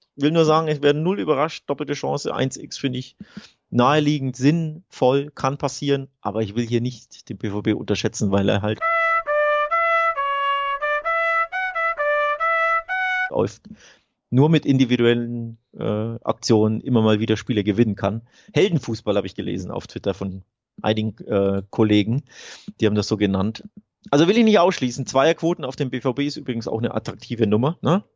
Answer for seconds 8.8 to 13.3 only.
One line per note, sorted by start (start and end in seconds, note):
8.80 9.25 E5
9.26 9.70 D5
9.70 10.15 E5
10.15 10.80 C#5
10.80 11.03 D5
11.04 11.49 E5
11.51 11.74 F#5
11.74 11.96 E5
11.97 12.38 D5
12.38 12.84 E5
12.88 13.30 F#5